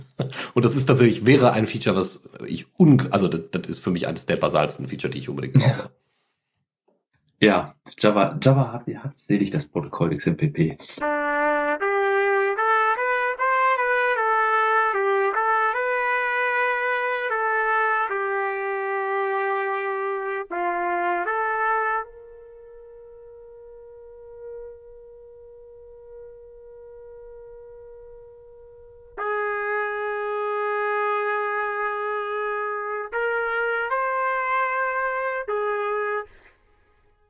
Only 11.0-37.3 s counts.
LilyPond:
\new Staff \with { instrumentName = "trumpet" } { \time 4/4 \tempo 4 = 76 d'4 g'4 a'8 b'8 c''8 b'8 | a'4 g'8 a'8 b'2 | a'4 g'2. | f'4 a'4 ais'2~ |
ais'1~ | ais'2. gis'4~ | gis'1 | ais'4 c''2 gis'4 | }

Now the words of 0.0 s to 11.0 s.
Und das ist tatsächlich, wäre ein Feature, was ich un, also das, das ist für mich eines der basalsten Feature, die ich unbedingt brauche. Ja, Java, Java hat, hat selig das Protokoll XMPP.